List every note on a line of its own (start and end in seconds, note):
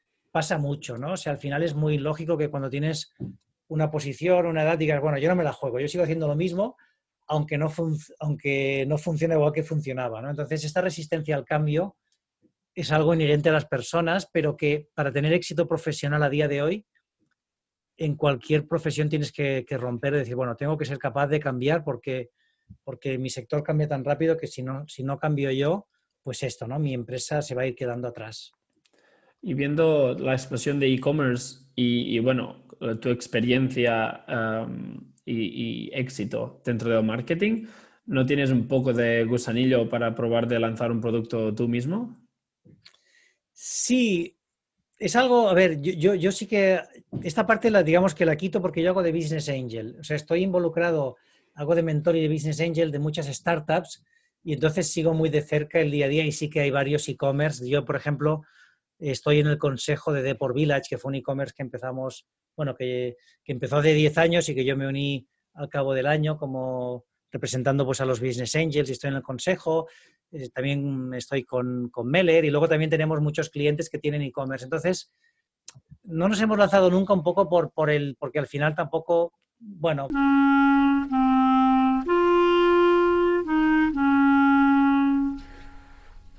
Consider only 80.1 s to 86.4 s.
80.10 81.05 C#4
81.08 82.04 C4
82.05 83.43 F4
83.43 83.91 D#4
83.92 85.35 C#4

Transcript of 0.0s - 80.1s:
pasa mucho, ¿no? O sea, al final es muy lógico que cuando tienes una posición, una edad, digas, bueno, yo no me la juego, yo sigo haciendo lo mismo, aunque no, aunque no funcione igual que funcionaba, ¿no? Entonces, esta resistencia al cambio es algo inherente a las personas, pero que para tener éxito profesional a día de hoy, en cualquier profesión tienes que, romper y decir, bueno, tengo que ser capaz de cambiar porque, porque mi sector cambia tan rápido que si no, si no cambio yo, pues esto, ¿no? Mi empresa se va a ir quedando atrás. Y viendo la explosión de e-commerce y, bueno, tu experiencia um, y, y, éxito dentro del marketing, ¿no tienes un poco de gusanillo para probar de lanzar un producto tú mismo? Sí, es algo, a ver, yo, yo, sí que esta parte la digamos que la quito porque yo hago de Business Angel, o sea, estoy involucrado, hago de mentor y de Business Angel de muchas startups y entonces sigo muy de cerca el día a día y sí que hay varios e-commerce. Yo, por ejemplo, estoy en el consejo de Deport Village, que fue un e-commerce que empezamos, bueno, que, que, empezó hace 10 años y que yo me uní al cabo del año como representando pues a los Business Angels y estoy en el consejo. Eh, también estoy con, con Meller y luego también tenemos muchos clientes que tienen e-commerce. Entonces, no nos hemos lanzado nunca un poco por, por el, porque al final tampoco, bueno,